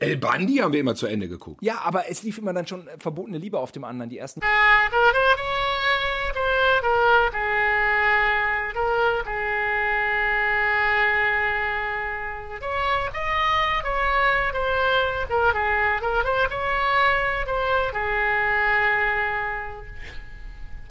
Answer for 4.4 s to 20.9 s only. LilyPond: \new Staff \with { instrumentName = "oboe" } { \time 4/4 \tempo 4 = 124 gis'4 ais'8 c''8 cis''2 | c''4 ais'4 gis'2~ | gis'4 ais'4 gis'2~ | gis'1~ |
gis'4 cis''4 dis''4. cis''8~ | cis''4 c''4. ais'8 gis'4 | ais'8 c''8 cis''2 c''4 | gis'1 | }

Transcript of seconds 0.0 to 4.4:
El Bandi haben wir immer zu Ende geguckt. Ja, aber es lief immer dann schon äh, verbotene Liebe auf dem anderen, die ersten